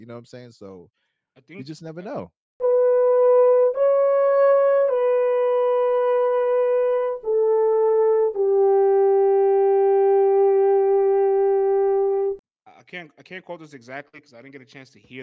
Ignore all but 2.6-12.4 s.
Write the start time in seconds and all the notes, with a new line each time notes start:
2.60 B4
3.74 C#5
4.89 B4
7.23 A4
8.34 G4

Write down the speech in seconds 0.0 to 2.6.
You know what I'm saying? So I think you just never know.